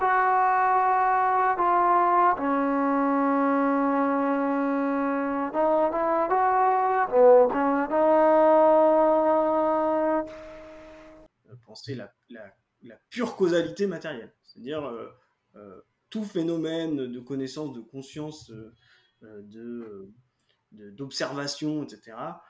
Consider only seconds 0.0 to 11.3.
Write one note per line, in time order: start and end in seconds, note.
0.00 1.57 F#4
1.57 2.36 F4
2.37 5.53 C#4
5.53 5.91 D#4
5.91 6.29 E4
6.29 7.08 F#4
7.09 7.48 B3
7.53 7.89 C#4
7.89 10.26 D#4